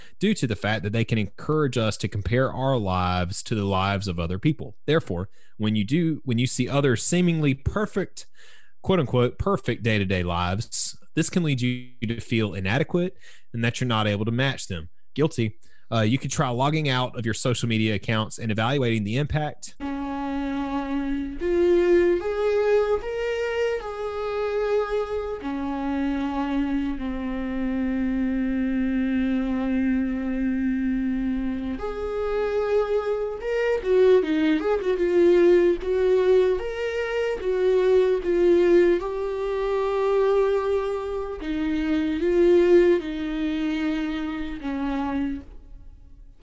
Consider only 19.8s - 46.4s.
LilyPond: \new Staff \with { instrumentName = "viola" } { \time 4/4 \tempo 4 = 75 cis'2 f'4 gis'4 | ais'4 gis'2 cis'4~ | cis'4 c'2.~ | c'2. gis'4~ |
gis'4 ais'8 fis'8 dis'8 gis'16 fis'16 f'4 | fis'4 ais'4 fis'4 f'4 | g'2. dis'4 | f'4 dis'2 cis'4 | }